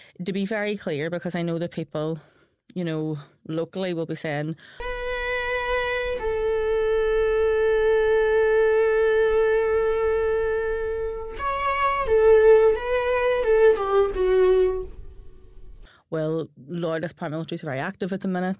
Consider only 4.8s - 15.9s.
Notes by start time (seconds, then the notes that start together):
4.80 B4
6.19 A4
11.38 C#5
12.07 A4
12.75 B4
13.43 A4
13.76 G4
14.14 F#4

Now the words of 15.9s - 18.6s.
well, loyalist paramilitaries are very active at the minute.